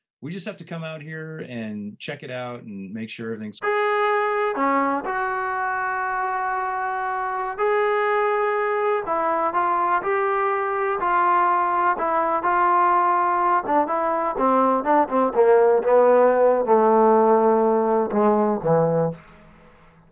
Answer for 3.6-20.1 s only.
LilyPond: \new Staff \with { instrumentName = "trombone" } { \time 4/4 \tempo 4 = 124 gis'2 cis'4 fis'4~ | fis'1~ | fis'16 gis'2. e'8.~ | e'16 f'4 g'2 f'8.~ |
f'4~ f'16 e'4 f'4.~ f'16~ | f'8. d'8 e'4 c'4 d'8 c'16~ | c'16 ais4 b4.~ b16 a4~ | a2 gis4 e4 | }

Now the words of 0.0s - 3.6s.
we just have to come out here and check it out and make sure everything's